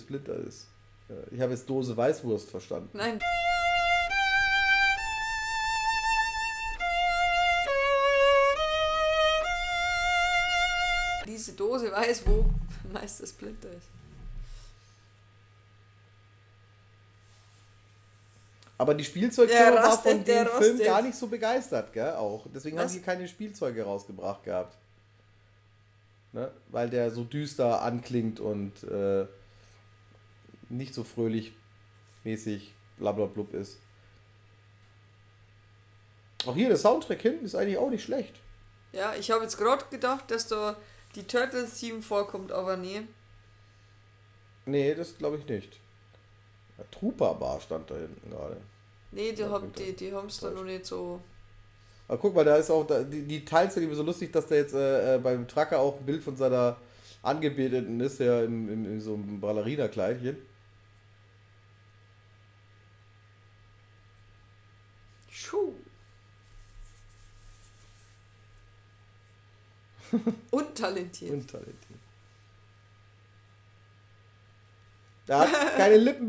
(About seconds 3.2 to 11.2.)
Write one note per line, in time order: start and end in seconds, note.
3.20 4.09 F5
4.09 4.97 G5
4.97 6.76 A5
6.79 7.66 F5
7.66 8.56 C#5
8.56 9.43 D#5
9.43 11.22 F5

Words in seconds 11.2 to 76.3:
diese Dose weiß, wo meist das Splinter ist. Aber die Spielzeugfirma war von dem Film gar nicht so begeistert, gell? Auch. Deswegen haben Was? die keine Spielzeuge rausgebracht gehabt. Ne? Weil der so düster anklingt und äh, nicht so fröhlich mäßig blablablub ist. Auch hier, der Soundtrack hinten ist eigentlich auch nicht schlecht. Ja, ich habe jetzt gerade gedacht, dass da die Turtles-Team vorkommt, aber nee. Nee, das glaube ich nicht. Ja, Trooper Bar stand da hinten gerade. Nee, die haben bitte. die, die haben's da Falsch. noch nicht so. Aber guck mal, da ist auch, da, die, die Teils sind so lustig, dass da jetzt äh, äh, beim Trucker auch ein Bild von seiner Angebeteten ist, ja im, im, in so einem Ballerina-Kleidchen. Untalentiert. Untalentiert. Da hat keine Lippen